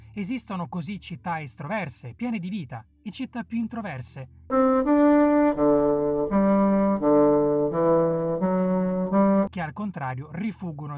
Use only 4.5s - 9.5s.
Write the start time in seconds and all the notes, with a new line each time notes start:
4.50 C4
4.83 D4
5.55 D3
6.30 G3
6.99 D3
7.70 E3
8.40 F#3
9.10 G3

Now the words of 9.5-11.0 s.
che al contrario rifuggono